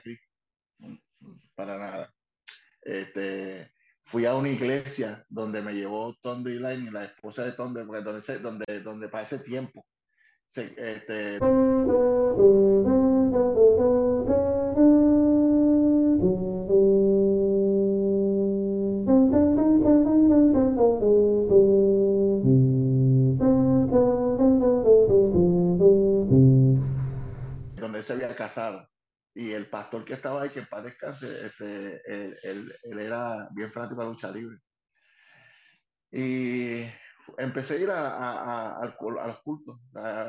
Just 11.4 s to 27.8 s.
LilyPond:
\new Staff \with { instrumentName = "tuba" } { \time 4/4 \tempo 4 = 125 c'4 b4 g4 c'4 | b8 a8 b4 cis'4 d'4~ | d'2 fis4 g4~ | g1 |
c'8 d'8 dis'8 d'8 dis'8 d'8 c'8 ais8 | gis4 g2 c4~ | c4 c'4 b4 c'8 b8 | a8 g8 f4 g4 c4 | }